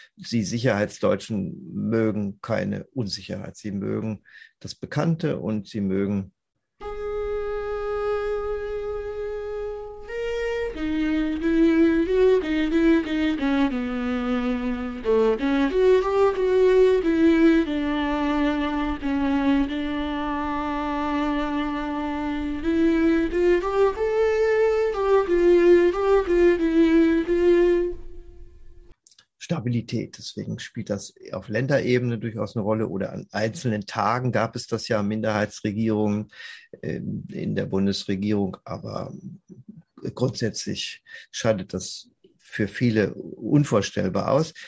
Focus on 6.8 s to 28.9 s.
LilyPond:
\new Staff \with { instrumentName = "viola" } { \time 4/4 \tempo 4 = 91 gis'1~ | gis'4 ais'4 dis'4 e'4 | fis'8 dis'8 e'8 dis'8 cis'8 b4.~ | b8 a8 cis'8 fis'8 g'8 fis'4 e'8~ |
e'8 d'2 cis'4 d'8~ | d'1 | e'4 f'8 g'8 a'4. g'8 | f'4 g'8 f'8 e'4 f'4 | }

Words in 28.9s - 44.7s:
Stabilität. Deswegen spielt das auf Länderebene durchaus eine Rolle oder an einzelnen Tagen gab es das ja Minderheitsregierungen ähm, in der Bundesregierung, aber grundsätzlich scheidet das für viele unvorstellbar aus.